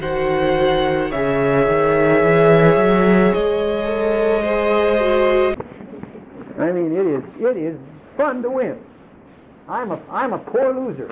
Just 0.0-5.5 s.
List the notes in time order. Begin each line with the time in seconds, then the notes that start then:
0.00 D#3 F#4 C5 F#5
1.10 C#3 G#4 C#5 E5
1.67 D#3
2.22 E3
2.76 F#3
3.32 G#3 D#5
3.85 A4
4.42 G#4 C5
4.99 F#4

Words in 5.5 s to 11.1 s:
I mean, it is it is fun to win. I'm a I'm a poor loser.